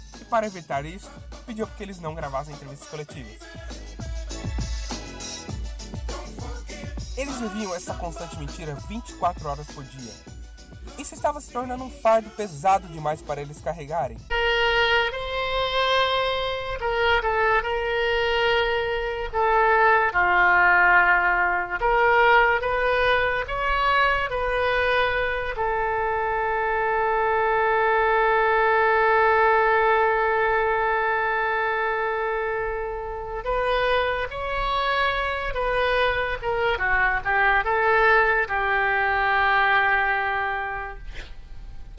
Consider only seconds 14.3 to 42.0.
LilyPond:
\new Staff \with { instrumentName = "oboe" } { \time 4/4 \tempo 4 = 72 ais'4 c''2 ais'8 a'8 | ais'2 a'4 f'4~ | f'4 ais'4 b'4 cis''4 | b'4. a'2~ a'8~ |
a'1~ | a'2. b'4 | cis''4. b'4 ais'8 fis'8 g'8 | a'4 g'2. | }